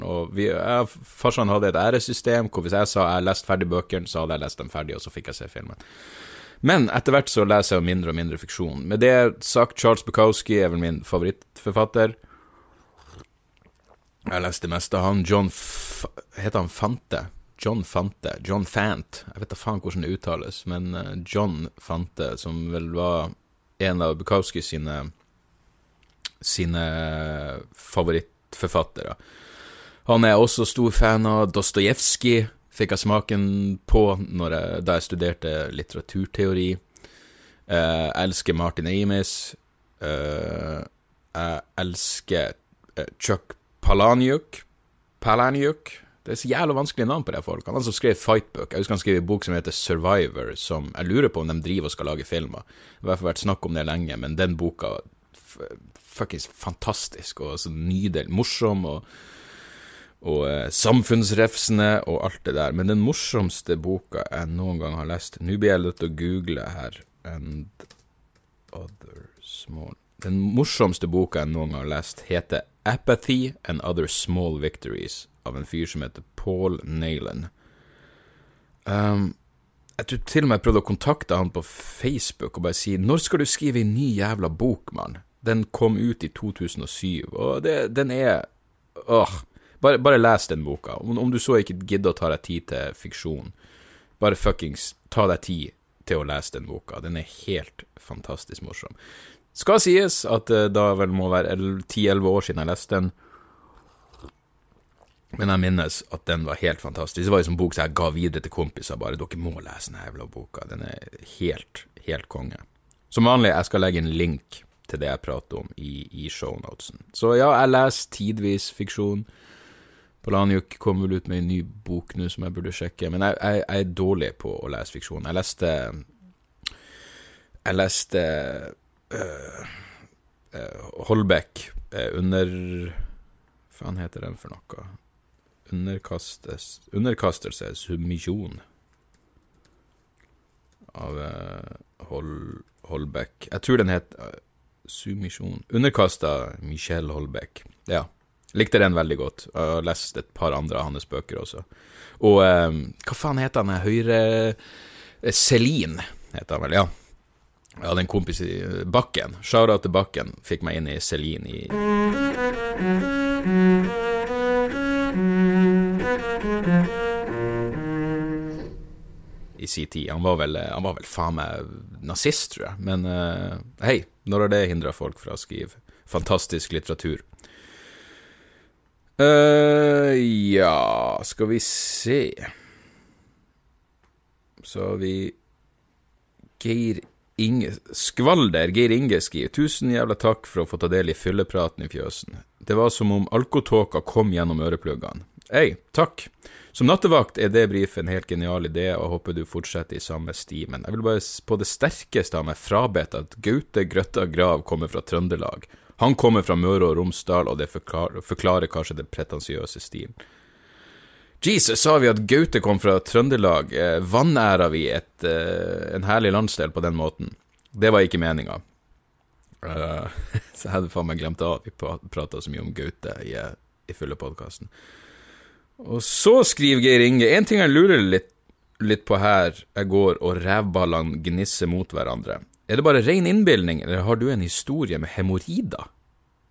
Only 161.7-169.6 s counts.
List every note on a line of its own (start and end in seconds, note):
161.70 162.13 G#3
162.13 162.34 C#4
162.34 162.53 B3
162.53 162.75 A#3
162.79 163.00 F#3
163.00 163.43 C#4
163.44 163.84 F#3
163.84 164.27 A#3
164.27 164.70 B3
164.72 165.13 C#4
165.13 165.99 F#3
166.02 166.19 B3
166.19 166.40 A#3
166.42 166.63 G#3
166.65 166.84 F3
166.84 167.27 A#3
167.29 167.72 A#2
167.73 168.59 D#3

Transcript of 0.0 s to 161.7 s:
Og vi, jeg, farsan hadde et æressystem hvor hvis jeg sa jeg leste lest ferdig bøkene, så hadde jeg lest dem ferdig, og så fikk jeg se filmen. Men etter hvert så leser jeg mindre og mindre fiksjon. Med det sagt, Charles Bukowski er vel min favorittforfatter. Jeg leste meste av han. John F Heter han Fante? John Fante. John Fant. Jeg vet da faen hvordan det uttales, men uh, John Fante, som vel var en av Bukowski sine sine favorittforfattere. Han er også stor fan av Dostojevskij, fikk jeg smaken på jeg, da jeg studerte litteraturteori. Uh, jeg elsker Martin Amis. Uh, jeg elsker Chuck Palaniuk. Palaniuk. Det er så jævla vanskelige navn på de folk. Han har altså skrevet fightbook. Jeg husker han skrev en bok som heter Survivor, som jeg lurer på om de driver og skal lage filmer. Det har i hvert fall vært snakk om det lenge, men den boka fuckings fantastisk og så nydelig. Morsom og, og eh, samfunnsrefsende og alt det der. Men den morsomste boka jeg noen gang har lest Nå blir jeg nødt til å google her. And other small Den morsomste boka jeg noen gang har lest, heter Apathy and Other Small Victories av en fyr som heter Paul Nayland. Um, jeg tror til og med jeg prøvde å kontakte han på Facebook og bare si 'Når skal du skrive en ny jævla bok, mann?' Den kom ut i 2007, og det, den er Åh. Bare, bare, les den boka. Om, om, du så ikke gidder å ta deg tid til fiksjon, bare fuckings ta deg tid til å lese den boka. Den er helt fantastisk morsom. Skal sies at det da vel må være 10-11 år siden jeg leste den. Men jeg minnes at den var helt fantastisk. Det var en sånn bok som jeg ga videre til kompiser. Bare dere må lese denne jævla boka. Den er helt, helt konge. Som vanlig, jeg skal legge en link til det jeg prater om i, i shownotesen. Så ja, jeg leser tidvis fiksjon. Polanjuk kom vel ut med en ny bok nå som jeg burde sjekke, men jeg, jeg, jeg er dårlig på å lese fiksjon. Jeg leste Jeg leste uh, Holbæk uh, under faen heter den for noe? Underkastelse, submisjon av uh, Hol, Holbæk. Jeg tror den het uh, Submisjon Underkasta Michel Holbæk. Ja. Likte den veldig godt. Jeg har lest et par andre av hans bøker også. Og um, hva faen heter han høyre Celine, heter han vel, ja. Jeg hadde en kompis i Bakken, shout til Bakken, fikk meg inn i Celine i,